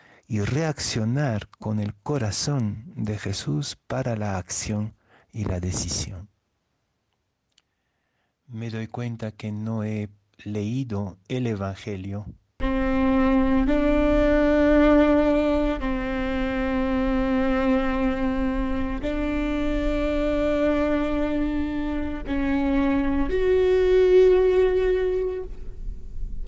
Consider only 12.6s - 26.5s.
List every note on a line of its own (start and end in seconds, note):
12.60 13.67 C4
13.67 15.79 D4
15.79 19.01 C4
19.01 22.22 D4
22.26 23.29 C#4
23.29 25.43 F#4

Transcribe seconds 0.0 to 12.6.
y reaccionar con el corazón de Jesús para la acción y la decisión. Me doy cuenta que no he leído el Evangelio